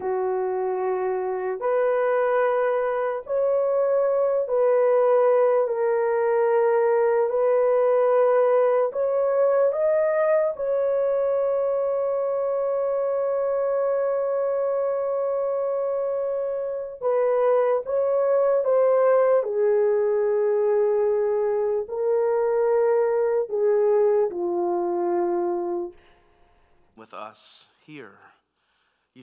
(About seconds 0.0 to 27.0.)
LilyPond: \new Staff \with { instrumentName = "horn" } { \time 4/4 \tempo 4 = 74 fis'2 b'2 | cis''4. b'4. ais'4~ | ais'4 b'2 cis''4 | dis''4 cis''2.~ |
cis''1~ | cis''4 b'4 cis''4 c''4 | gis'2. ais'4~ | ais'4 gis'4 f'2 | }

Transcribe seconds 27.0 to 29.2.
with us here. You